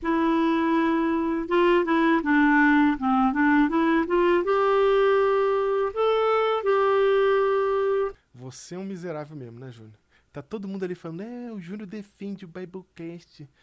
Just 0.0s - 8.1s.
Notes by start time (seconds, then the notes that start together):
0.02 E4
1.48 F4
1.84 E4
2.23 D4
2.98 C4
3.33 D4
3.68 E4
4.06 F4
4.44 G4
5.93 A4
6.63 G4